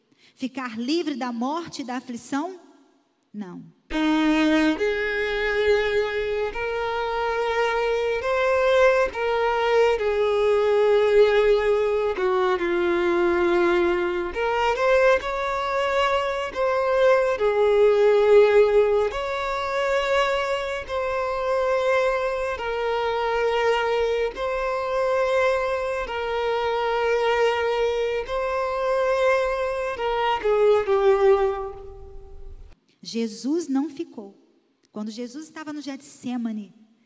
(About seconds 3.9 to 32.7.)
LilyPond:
\new Staff \with { instrumentName = "violin" } { \time 4/4 \tempo 4 = 69 dis'4 gis'2 ais'4~ | ais'4 c''4 ais'4 gis'4~ | gis'4. fis'8 f'2 | ais'8 c''8 cis''4. c''4 gis'8~ |
gis'4. cis''2 c''8~ | c''4. ais'2 c''8~ | c''4. ais'2~ ais'8 | c''2 ais'8 gis'8 g'4 | }